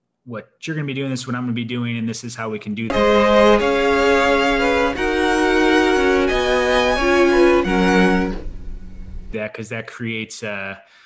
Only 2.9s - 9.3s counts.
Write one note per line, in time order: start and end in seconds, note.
2.90 3.60 G#3
2.90 4.92 G#4
2.90 3.58 C5
2.90 3.59 D#5
3.58 4.95 C#4
3.58 4.59 C#5
3.58 4.95 F5
4.59 4.93 B4
4.94 5.95 D#4
4.94 6.96 F#4
4.94 6.28 A#4
4.94 6.26 F#5
5.95 6.29 C#4
6.26 6.97 B3
6.26 6.95 D#5
6.26 7.61 G#5
6.96 7.64 C#4
6.96 7.66 F4
6.96 7.29 C#5
7.31 7.65 B4
7.63 8.31 F#3
7.63 8.34 C#4
7.63 8.33 A#4
7.63 8.31 F#5